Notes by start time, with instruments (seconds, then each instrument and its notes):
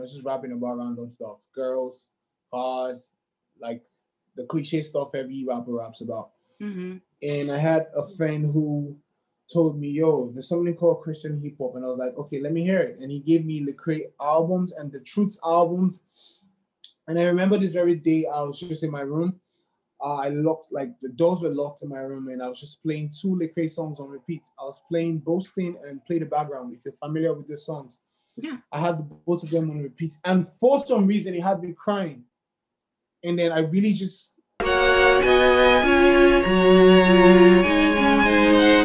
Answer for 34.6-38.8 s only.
34.60 cello A#3, viola F#4, violin C#5 F#5
35.21 cello B3, violin D#5 G#5
35.82 cello C#4, viola F4, violin C#5
36.42 cello F#3, viola F#4, violin A#5
37.06 viola F4
37.62 cello G#3, viola D#4, violin G#5
37.97 viola C#4
38.24 viola D#4, violin C5
38.58 violin F#5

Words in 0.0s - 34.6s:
was just rapping about random stuff girls, cars, like the cliche stuff every rapper raps about. Mm-hmm. And I had a friend who told me, "Yo, there's something called Christian hip hop," and I was like, "Okay, let me hear it." And he gave me the Lecrae albums and the Truths albums. And I remember this very day, I was just in my room. uh, I locked like the doors were locked in my room, and I was just playing two Lecrae songs on repeat. I was playing Boasting and Play the Background. If you're familiar with the songs, yeah, I had both of them on repeat, and for some reason, it had me crying. And then I really just